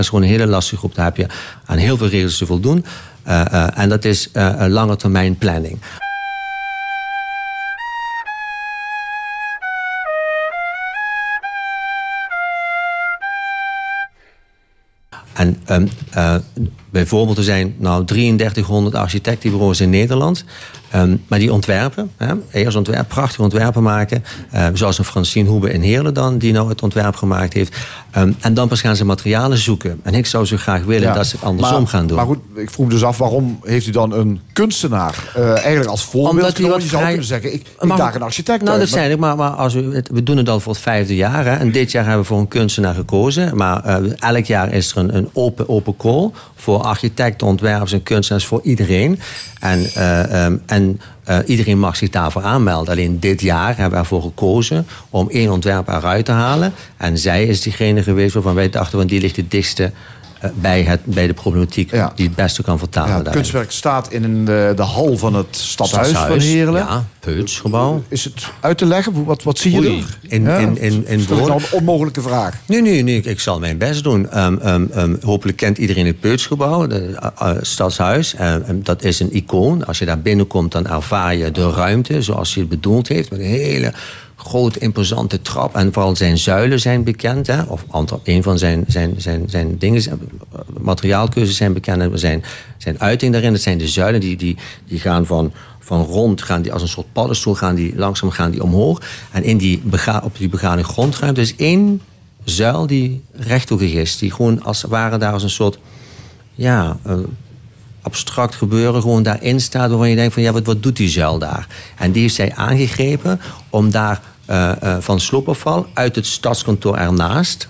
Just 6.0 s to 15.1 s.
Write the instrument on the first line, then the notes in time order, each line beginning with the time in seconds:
trumpet
6.00 G5
7.78 A#5
8.25 G#5
9.61 F#5
10.05 D#5
10.51 F5
10.73 F#5
10.93 G#5
11.42 G5
12.29 F5
13.20 G5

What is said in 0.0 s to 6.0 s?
Het is gewoon een hele lastige groep. Daar heb je aan heel veel regels te voldoen. Eh, eh, en dat is eh, lange termijn planning.